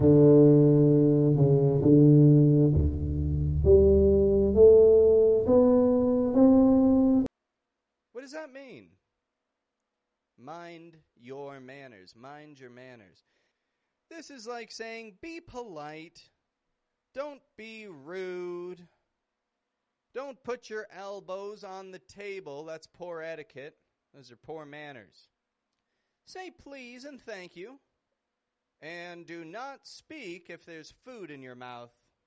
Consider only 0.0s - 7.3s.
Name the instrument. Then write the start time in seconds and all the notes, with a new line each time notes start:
tuba
0.00 D3
1.36 C#3
1.82 D3
2.74 D2
3.64 G3
4.54 A3
5.46 B3
6.34 C4